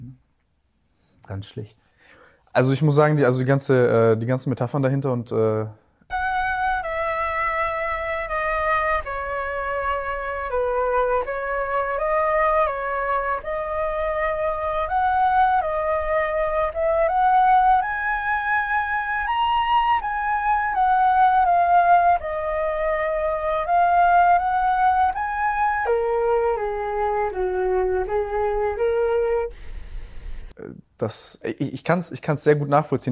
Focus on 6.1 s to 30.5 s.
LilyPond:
\new Staff \with { instrumentName = "flute" } { \time 4/4 \tempo 4 = 82 fis''4 e''2 dis''4 | cis''2 b'4 cis''4 | dis''4 cis''4 dis''2 | fis''4 dis''4. e''8 fis''4 |
gis''2 ais''4 gis''4 | fis''4 f''4 dis''2 | f''4 fis''4 gis''4 ais'4 | gis'4 fis'4 gis'4 ais'4 | }